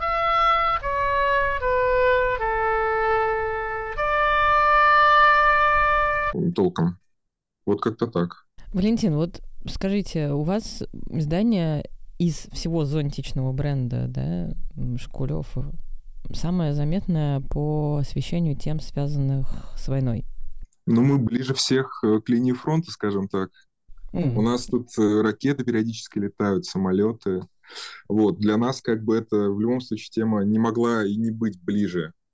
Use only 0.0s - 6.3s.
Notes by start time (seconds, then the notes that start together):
0.00 E5
0.82 C#5
1.60 B4
2.39 A4
3.96 D5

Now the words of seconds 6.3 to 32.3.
толком. Вот как-то так. Валентин, вот скажите, у вас издание из всего зонтичного бренда, да, Шкулев, самое заметное по освещению тем, связанных с войной? Ну, мы ближе всех э, к линии фронта, скажем так. У нас тут э, ракеты периодически летают, самолеты. Вот, для нас как бы это в любом случае тема не могла и не быть ближе.